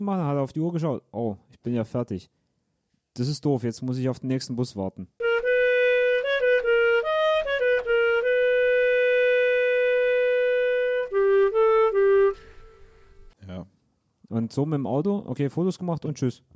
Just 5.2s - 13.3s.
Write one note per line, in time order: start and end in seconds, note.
5.20 5.40 A#4
5.42 6.23 B4
6.23 6.40 C#5
6.40 6.61 B4
6.63 7.02 A#4
7.02 7.43 D#5
7.44 7.60 C#5
7.60 7.80 B4
7.85 8.22 A#4
8.22 11.08 B4
11.11 11.51 G4
11.51 11.92 A4
11.92 12.32 G4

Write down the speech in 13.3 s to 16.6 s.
Ja. Und so mit dem Auto, okay, Fotos gemacht und tschüss.